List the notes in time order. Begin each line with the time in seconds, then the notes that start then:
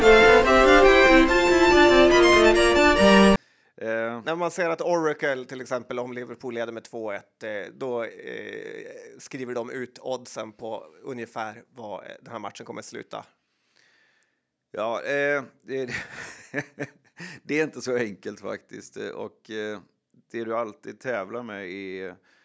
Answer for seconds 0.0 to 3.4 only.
0.00 A3 A4 C5 F5
0.26 B3
0.43 C4 G4 E5
0.64 D4 F5
0.83 E4 G5
1.07 C4 E4
1.27 F4 A5
1.50 E4
1.70 D4 D5
1.89 C4
2.10 A#3 D#5 B5
2.22 C6
2.34 A3
2.43 A5
2.54 A#3 D5 A#5
2.75 D4 A5
2.95 G3 A#4 A#5